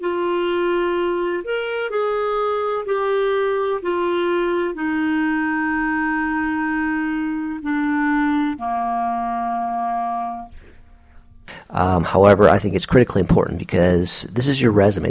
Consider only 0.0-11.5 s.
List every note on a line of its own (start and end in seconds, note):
0.00 1.43 F4
1.44 1.90 A#4
1.90 2.85 G#4
2.85 3.81 G4
3.81 4.74 F4
4.74 7.59 D#4
7.61 8.57 D4
8.57 10.48 A#3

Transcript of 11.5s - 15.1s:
Um, however, I think it's critically important because this is your resume.